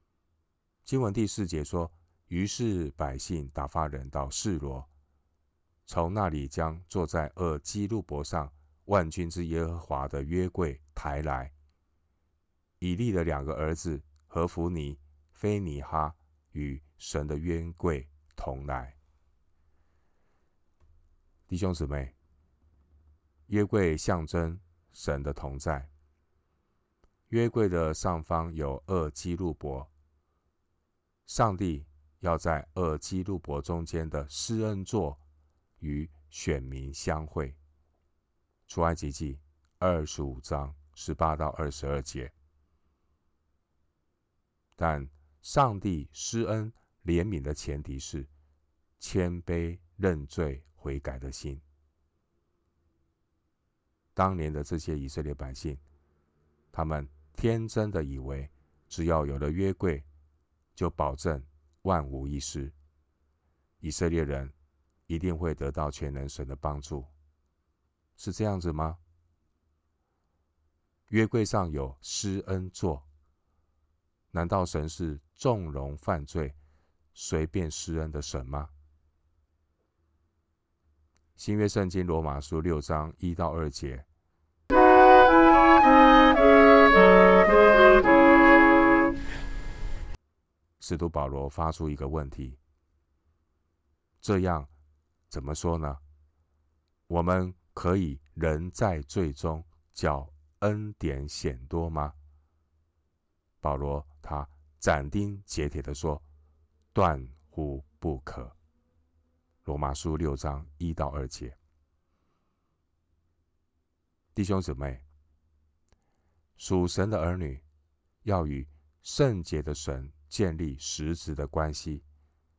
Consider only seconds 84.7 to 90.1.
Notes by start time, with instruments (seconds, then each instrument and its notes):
84.70 bassoon D#4, clarinet F#4, oboe B4, flute F#5
85.24 clarinet E4, bassoon E4, flute G#5
85.52 oboe C#5
85.79 bassoon C4, clarinet D#4, oboe D#5
86.33 bassoon C#4, clarinet G#4, oboe C#5, flute E5
86.91 bassoon F#3, clarinet A4, flute D#5
87.45 bassoon G#3, clarinet G#4, oboe C5
87.73 clarinet F#4
88.03 bassoon C#3, clarinet E4, oboe G#4, flute C#5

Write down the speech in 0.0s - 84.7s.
经文第四节说：“于是百姓打发人到示罗，从那里将坐在二基路伯上万军之耶和华的约柜抬来。以利的两个儿子何弗尼、非尼哈与神的约柜同来。”弟兄姊妹。约柜象征神的同在。约柜的上方有二基路伯，上帝要在二基路伯中间的施恩座与选民相会。出埃及记二十五章十八到二十二节。但上帝施恩怜悯的前提是谦卑认罪悔改的心。当年的这些以色列百姓，他们天真的以为，只要有了约柜，就保证万无一失。以色列人一定会得到全能神的帮助，是这样子吗？约柜上有施恩座，难道神是纵容犯罪、随便施恩的神吗？新约圣经罗马书六章一到二节。